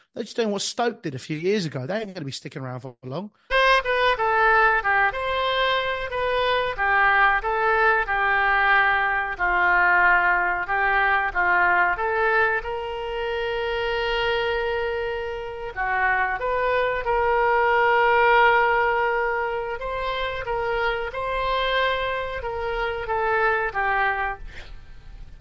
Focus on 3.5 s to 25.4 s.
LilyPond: \new Staff \with { instrumentName = "oboe" } { \time 4/4 \tempo 4 = 92 c''8 b'8 a'4 g'8 c''4. | b'4 g'4 a'4 g'4~ | g'4 f'2 g'4 | f'4 a'4 ais'2~ |
ais'2~ ais'8. fis'4 b'16~ | b'8. ais'2.~ ais'16~ | ais'4 c''4 ais'4 c''4~ | c''4 ais'4 a'4 g'4 | }